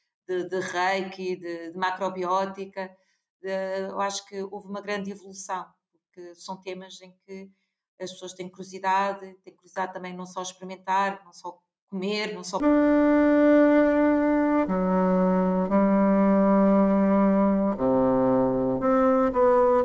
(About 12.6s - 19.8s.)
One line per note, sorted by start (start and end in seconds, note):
12.60 14.67 D4
14.67 15.69 F#3
15.69 17.76 G3
17.76 18.80 C3
18.80 19.31 C4
19.32 19.84 B3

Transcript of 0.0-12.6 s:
de, de Reiki, de, de macrobiótica. eu acho que houve uma grande evolução, porque são temas em que as pessoas têm curiosidade, têm curiosidade também não só experimentar, não só comer, não só